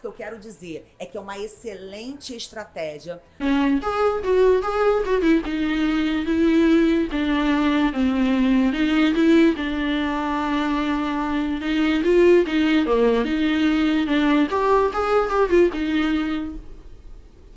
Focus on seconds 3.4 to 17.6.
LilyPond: \new Staff \with { instrumentName = "viola" } { \time 4/4 \tempo 4 = 146 cis'4 gis'4 fis'4 gis'4 | fis'8 e'8 dis'2 e'4~ | e'4 d'2 c'4~ | c'4 dis'4 e'4 d'4~ |
d'1 | dis'4 f'4 dis'4 ais4 | dis'2 d'4 g'4 | gis'4 g'8 f'8 dis'2 | }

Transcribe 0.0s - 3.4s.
o que eu quero dizer é que é uma excelente estratégia